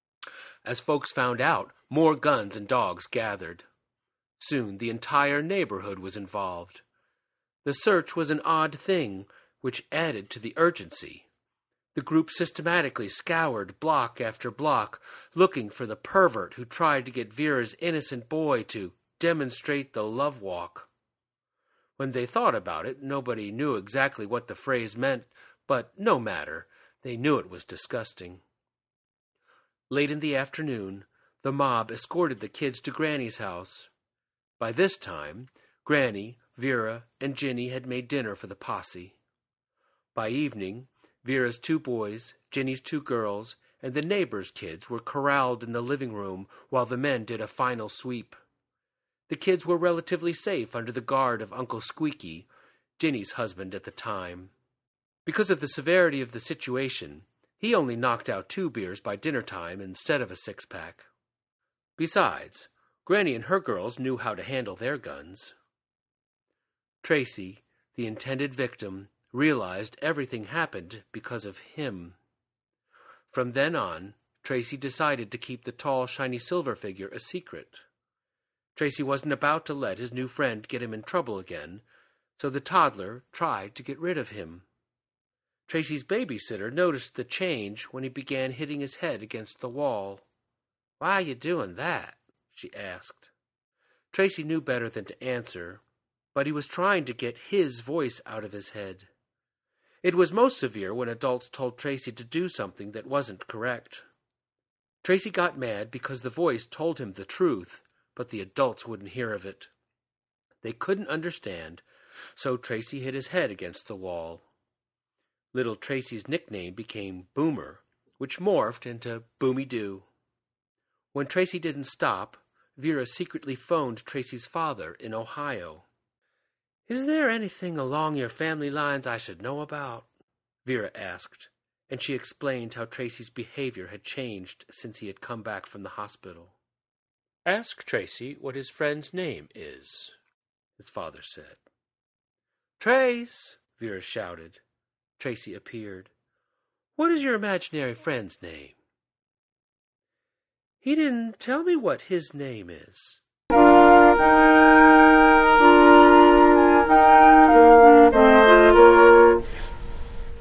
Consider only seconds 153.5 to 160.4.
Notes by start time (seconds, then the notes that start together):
153.50 D4 F4 A#4 F5
154.17 D#4 G5
155.42 A#5
155.58 D4 F4
156.54 G#5
156.84 D#4 G5
157.47 A#3 F5
157.80 D4
158.11 A3 C4 C5 D#5
158.46 F4
158.73 A#3 A#4 C#5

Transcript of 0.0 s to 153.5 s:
As folks found out, more guns and dogs gathered. Soon the entire neighborhood was involved. The search was an odd thing, which added to the urgency. The group systematically scoured block after block, looking for the pervert who tried to get Vera's innocent boy to demonstrate the love walk. When they thought about it, nobody knew exactly what the phrase meant, but no matter, they knew it was disgusting. Late in the afternoon, the mob escorted the kids to Granny's house. By this time, Granny, Vera, and Ginny had made dinner for the posse. By evening, Vera's two boys, Ginny's two girls, and the neighbors' kids were corralled in the living room while the men did a final sweep. The kids were relatively safe under the guard of Uncle Squeaky, Ginny's husband at the time. Because of the severity of the situation, he only knocked out two beers by dinner time instead of a six pack. Besides, Granny and her girls knew how to handle their guns. Tracy, the intended victim, realized everything happened because of him. From then on, Tracy decided to keep the tall, shiny silver figure a secret. Tracy wasn't about to let his new friend get him in trouble again, so the toddler tried to get rid of him. Tracy's babysitter noticed the change when he began hitting his head against the wall. Why are you doing that? she asked. Tracy knew better than to answer, but he was trying to get his voice out of his head. It was most severe when adults told Tracy to do something that wasn't correct. Tracy got mad because the voice told him the truth, but the adults wouldn't hear of it. They couldn't understand, so Tracy hit his head against the wall. Little Tracy's nickname became Boomer, which morphed into Boomy Doo. When Tracy didn't stop, Vera secretly phoned Tracy's father in Ohio. Is there anything along your family lines I should know about? Vera asked, and she explained how Tracy's behavior had changed since he had come back from the hospital. Ask Tracy what his friend's name is, his father said. Trace, Vera shouted. Tracy appeared. What is your imaginary friend's name? He didn't tell me what his name is,